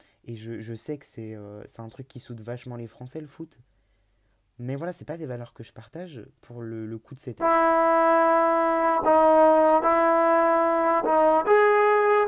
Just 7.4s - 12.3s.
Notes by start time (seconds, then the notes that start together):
7.40 E4
9.05 D#4
9.82 E4
11.04 D#4
11.46 G#4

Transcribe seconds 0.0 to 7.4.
et je, je sais que c'est euh, un truc qui soude vachement les Français le foot. Mais voilà, c'est pas des valeurs que je partage pour le, le coup de cette